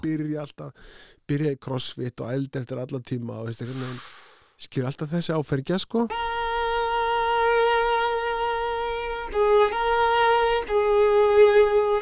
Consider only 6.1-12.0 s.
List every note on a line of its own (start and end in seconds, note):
6.10 9.28 A#4
9.32 9.71 G#4
9.71 10.62 A#4
10.67 12.01 G#4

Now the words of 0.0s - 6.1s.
byrja alltaf byrja í crossfit og eld eftir alla tíma og veist, veginn skilur alltaf þessi áfergja sko.